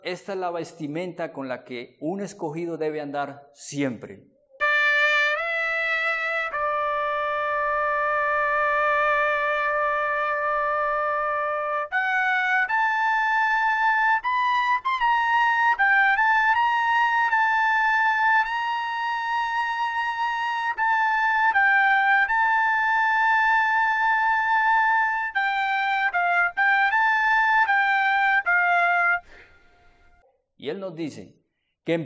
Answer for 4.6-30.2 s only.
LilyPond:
\new Staff \with { instrumentName = "trumpet" } { \time 4/4 \tempo 4 = 78 d''4 e''4. d''4.~ | d''1~ | d''4. fis''4 a''4.~ | a''8 b''8. c'''16 ais''4 g''8 a''8 ais''8~ |
ais''8 a''4. ais''2~ | ais''4 a''4 g''4 a''4~ | a''2. g''4 | f''8 g''8 a''4 g''4 f''4 | }